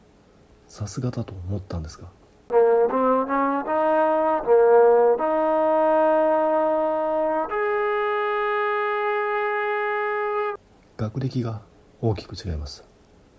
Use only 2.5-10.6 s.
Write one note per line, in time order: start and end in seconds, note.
2.50 2.88 A#3
2.90 3.26 C4
3.26 3.65 C#4
3.66 4.43 D#4
4.44 5.18 A#3
5.18 7.49 D#4
7.50 10.56 G#4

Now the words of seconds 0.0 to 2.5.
さすがだと思ったんですが